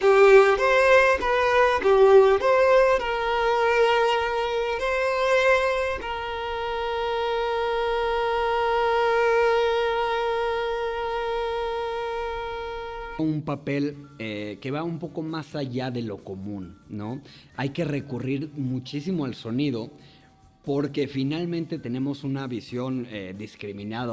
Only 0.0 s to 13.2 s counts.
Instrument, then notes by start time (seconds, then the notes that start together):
violin
0.01 G4
0.58 C5
1.21 B4
1.82 G4
2.40 C5
2.99 A#4
4.79 C5
6.01 A#4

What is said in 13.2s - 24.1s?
un papel eh, que va un poco más allá de lo común, ¿no? Hay que recurrir muchísimo al sonido porque finalmente tenemos una visión eh, discriminada